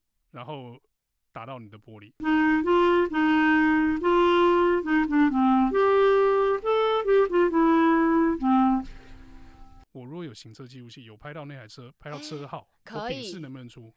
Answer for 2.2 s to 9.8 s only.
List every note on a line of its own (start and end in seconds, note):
2.20 2.63 D#4
2.63 3.07 F4
3.10 3.98 D#4
4.00 4.82 F4
4.82 5.05 D#4
5.08 5.29 D4
5.29 5.71 C4
5.71 6.59 G4
6.62 7.04 A4
7.04 7.27 G4
7.29 7.50 F4
7.50 8.37 E4
8.37 8.82 C4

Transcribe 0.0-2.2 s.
然后打到你的玻璃。